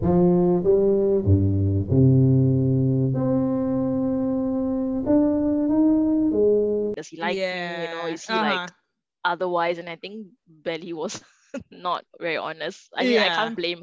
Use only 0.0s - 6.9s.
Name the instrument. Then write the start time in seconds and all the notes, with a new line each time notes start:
tuba
0.01 F3
0.63 G3
1.25 G2
1.90 C3
3.13 C4
5.06 D4
5.68 D#4
6.31 G#3